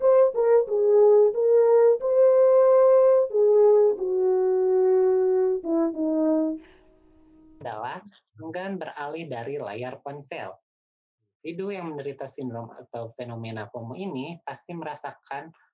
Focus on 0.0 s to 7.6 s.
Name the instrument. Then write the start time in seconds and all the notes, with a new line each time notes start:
horn
0.00 C5
0.34 A#4
0.67 G#4
1.33 A#4
2.00 C5
3.30 G#4
3.98 F#4
5.63 E4
5.93 D#4